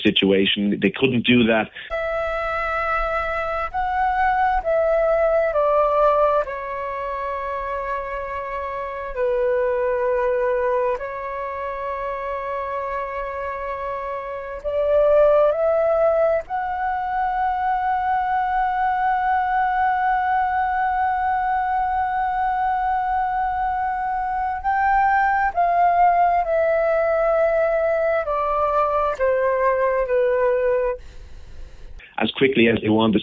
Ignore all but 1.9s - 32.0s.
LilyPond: \new Staff \with { instrumentName = "flute" } { \time 4/4 \tempo 4 = 66 e''2 fis''4 e''4 | d''4 cis''2. | b'2 cis''2~ | cis''2 d''4 e''4 |
fis''1~ | fis''1~ | fis''4 g''4 f''4 e''4~ | e''4 d''4 c''4 b'4 | }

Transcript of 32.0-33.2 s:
as quickly as they wanted.